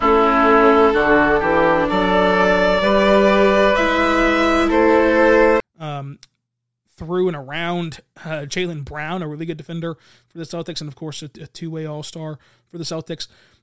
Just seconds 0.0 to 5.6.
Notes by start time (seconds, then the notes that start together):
0.00 A3 C#4 E4 A4
0.93 D3 D4 F#4
1.39 E3 G4
1.89 F#3 A4 D5
2.81 G3 G4 B4
3.75 G#3 E4 E5
4.67 A3 A4 C5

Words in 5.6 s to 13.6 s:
um, through and around uh, Jaylen Brown, a really good defender for the Celtics, and of course, a, a two way All Star for the Celtics.